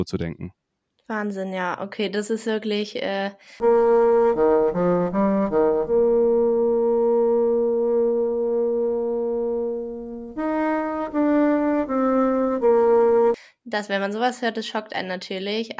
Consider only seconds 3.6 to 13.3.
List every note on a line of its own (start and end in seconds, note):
3.60 4.35 A#3
4.35 4.72 D#3
4.73 5.10 F3
5.12 5.49 G3
5.49 5.85 D#3
5.85 10.35 A#3
10.35 11.10 D#4
11.12 11.87 D4
11.87 12.60 C4
12.60 13.34 A#3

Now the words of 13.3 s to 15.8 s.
das, wenn man sowas hört, das schockt einen natürlich.